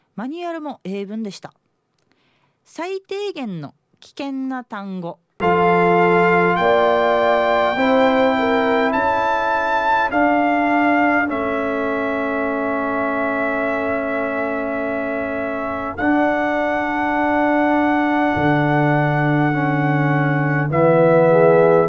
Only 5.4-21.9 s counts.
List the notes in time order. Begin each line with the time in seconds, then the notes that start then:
5.40 F3 F4 A4 F5
6.55 A#3 D5 G5
7.76 C4 E4 C5
8.38 A#4
8.92 C#4 A4 A5
10.11 D4 F5
11.26 A3 C#4 E5
15.97 D4 F#5
18.35 D3
19.52 C#4
20.69 E3 B3 E5
21.30 G#4